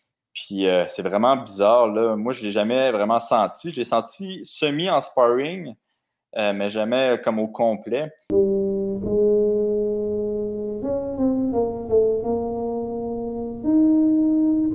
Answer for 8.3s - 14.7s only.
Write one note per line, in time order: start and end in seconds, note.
8.30 9.01 G3
9.05 10.82 G#3
10.82 11.17 C#4
11.17 11.52 C4
11.52 11.88 A#3
11.88 12.23 A3
12.23 13.63 A#3
13.63 14.70 D#4